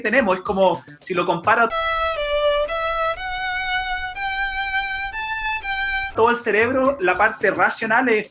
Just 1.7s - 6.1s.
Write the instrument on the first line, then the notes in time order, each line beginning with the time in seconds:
violin
1.70 E5
2.16 D5
2.68 E5
3.16 F#5
4.14 G5
5.12 A5
5.62 G5